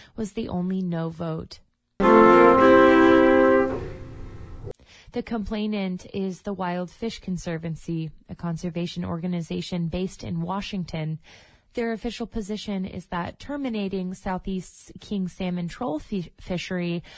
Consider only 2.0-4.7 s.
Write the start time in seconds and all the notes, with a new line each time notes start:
2.00 A3 C4 F4 A4
2.31 A#3
2.59 C4 E4 G4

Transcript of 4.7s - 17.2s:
The complainant is the Wild Fish Conservancy, a conservation organization based in Washington. Their official position is that terminating Southeast's king salmon troll f- fishery